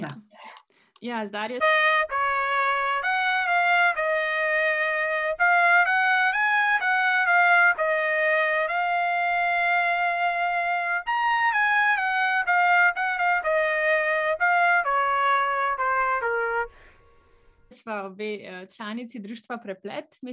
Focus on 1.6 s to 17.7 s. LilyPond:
\new Staff \with { instrumentName = "trumpet" } { \time 4/4 \tempo 4 = 127 dis''4 cis''2 fis''4 | f''4 dis''2. | f''4 fis''4 gis''4 fis''4 | f''4 dis''2 f''4~ |
f''1 | ais''4 gis''4 fis''4 f''4 | fis''8 f''8 dis''2 f''4 | cis''2 c''4 ais'4 | }